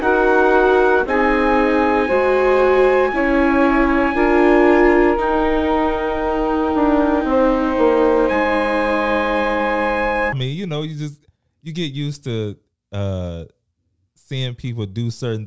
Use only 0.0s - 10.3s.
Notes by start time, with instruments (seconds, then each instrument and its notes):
0.00 bassoon D#4, viola F#4, saxophone A#4, trumpet F#5
1.05 bassoon C4, viola D#4, saxophone G#4, trumpet G#5
2.06 bassoon G#3, viola F#4, saxophone C5
3.12 bassoon C#4, viola E4, saxophone C#5
4.14 bassoon D4, viola F4, saxophone A#4
5.16 bassoon D#4, viola D#4, trumpet G5
6.74 bassoon D4
7.24 bassoon C4, saxophone C5
7.77 bassoon A#3
8.28 bassoon G#3, trumpet G#5